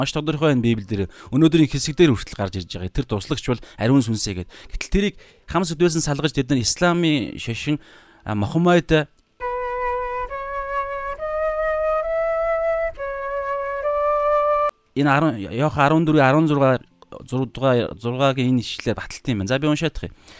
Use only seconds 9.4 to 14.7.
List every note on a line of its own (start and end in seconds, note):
9.40 10.28 B4
10.28 11.16 C#5
11.18 12.02 D#5
12.02 12.91 E5
12.97 13.82 C#5
13.82 14.69 D5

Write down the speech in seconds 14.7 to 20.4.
энэ 10 Йохан 14 16 6 6-гийн энэ ишлэлээр баталт юм байна. За би уншаадах юм.